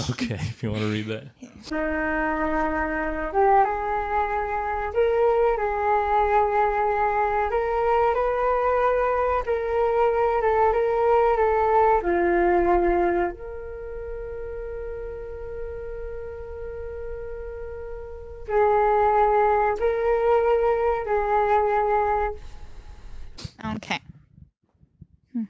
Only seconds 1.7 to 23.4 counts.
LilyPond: \new Staff \with { instrumentName = "flute" } { \time 4/4 \tempo 4 = 93 dis'2~ dis'8 g'8 gis'4~ | gis'4 ais'4 gis'2~ | gis'4 ais'4 b'2 | ais'4. a'8 ais'4 a'4 |
f'2 ais'2~ | ais'1~ | ais'2 gis'2 | ais'2 gis'2 | }